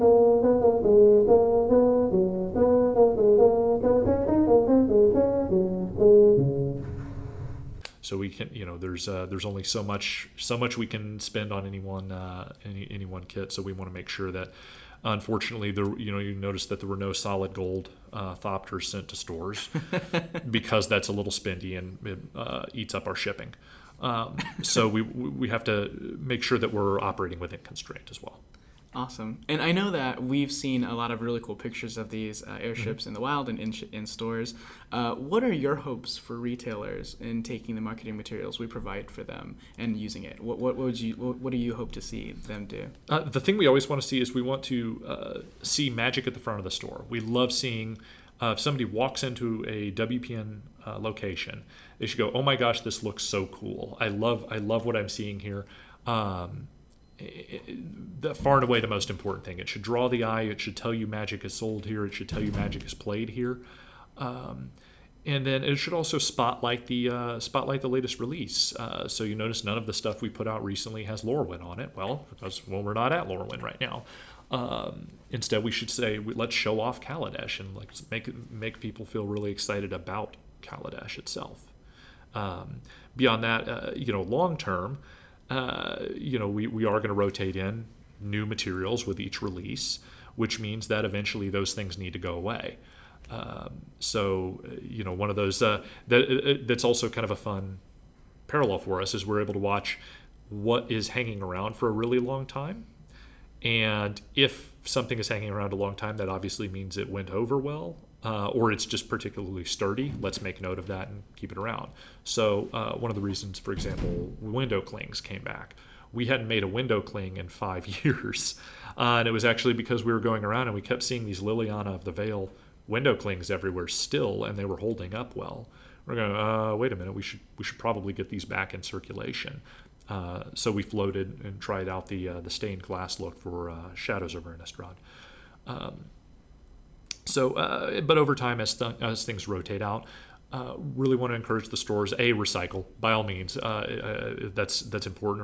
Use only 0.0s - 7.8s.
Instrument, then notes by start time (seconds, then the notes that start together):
tuba
0.00 A#3
0.42 B3
0.61 A#3
0.83 G#3
1.27 A#3
1.68 B3
2.11 F#3
2.55 B3
2.95 A#3
3.16 G#3
3.38 A#3
3.82 B3
4.05 C#4
4.27 D#4
4.47 A#3
4.67 C4
4.88 G#3
5.14 C#4
5.49 F#3
5.98 G#3
6.36 C#3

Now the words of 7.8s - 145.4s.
So we can, you know, there's uh, there's only so much so much we can spend on any one uh, any any one kit. So we want to make sure that, unfortunately, there you know you notice that there were no solid gold uh, Thopters sent to stores because that's a little spendy and it uh, eats up our shipping. Um, so we we have to make sure that we're operating within constraint as well. Awesome. And I know that we've seen a lot of really cool pictures of these uh, airships mm-hmm. in the wild and in, sh- in stores. Uh, what are your hopes for retailers in taking the marketing materials we provide for them and using it? What, what, what would you what, what, do you hope to see them do? Uh, the thing we always want to see is we want to uh, see magic at the front of the store. We love seeing uh, if somebody walks into a WPN uh, location, they should go, "Oh my gosh, this looks so cool! I love I love what I'm seeing here." Um, the far and away the most important thing. It should draw the eye. It should tell you magic is sold here. It should tell you magic is played here. Um, and then it should also spotlight the uh, spotlight the latest release. Uh, so you notice none of the stuff we put out recently has Lorwyn on it. Well, because well we're not at Lorwyn right now. Um, instead, we should say let's show off Kaladesh and like make make people feel really excited about Kaladesh itself. Um, beyond that, uh, you know, long term, uh, you know, we, we are going to rotate in new materials with each release, which means that eventually those things need to go away. Um, so, uh, you know, one of those uh, that uh, that's also kind of a fun parallel for us is we're able to watch what is hanging around for a really long time. And if something is hanging around a long time, that obviously means it went over well, uh, or it's just particularly sturdy. Let's make note of that and keep it around. So, uh, one of the reasons, for example, window clings came back. We hadn't made a window cling in five years. Uh, and it was actually because we were going around and we kept seeing these Liliana of the Veil window clings everywhere still, and they were holding up well. We're going, uh, wait a minute, we should we should probably get these back in circulation. Uh, so we floated and tried out the uh, the stained glass look for Shadows over Innistrad. Um, so, uh, but over time, as, th- as things rotate out, uh, really want to encourage the stores a recycle by all means. Uh, that's that's important.